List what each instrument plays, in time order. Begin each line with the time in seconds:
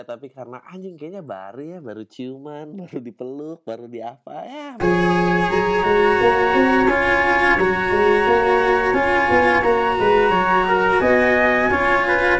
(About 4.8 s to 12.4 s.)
4.80 tuba F3, cello G#4, trumpet C#5, flute G#5
5.50 tuba F#3, flute A#5
5.83 tuba G#3, cello F#4
6.21 tuba A#3
6.54 tuba C4
6.86 tuba C#4, cello F4, flute G#5
7.58 tuba F#3, cello F#4, flute A#5
7.91 tuba G#3
8.26 tuba A#3
8.93 tuba C#4, cello F4, flute G#5
9.30 tuba B3
9.62 tuba A#3, cello F#4, flute A#5
9.99 tuba G#3, trumpet B4
10.29 tuba F#3, trumpet C#5
10.68 trumpet A#4
10.99 tuba B3, trumpet D#5, flute G#5
11.70 tuba C#4, cello F4, trumpet C#5
12.07 trumpet B4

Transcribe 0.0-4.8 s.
tapi karena anjing kayaknya baru ya baru ciuman baru dipeluk baru di apa ya